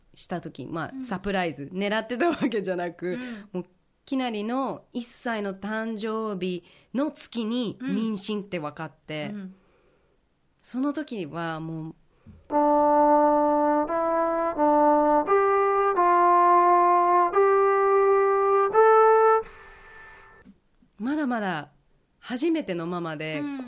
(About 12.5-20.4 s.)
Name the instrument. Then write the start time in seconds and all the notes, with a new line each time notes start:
trombone
12.50 D4
13.87 E4
14.56 D4
15.27 G4
15.95 F4
17.32 G4
18.73 A4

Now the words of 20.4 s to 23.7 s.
まだまだ初めてのママで、うん。